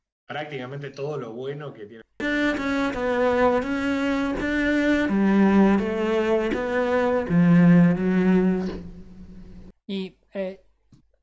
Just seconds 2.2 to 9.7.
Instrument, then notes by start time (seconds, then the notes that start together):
cello
2.20 D4
2.57 C#4
2.93 B3
3.62 C#4
4.40 D4
5.08 G3
5.78 A3
6.53 B3
7.28 F3
7.95 F#3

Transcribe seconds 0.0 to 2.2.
prácticamente todo lo bueno que tiene.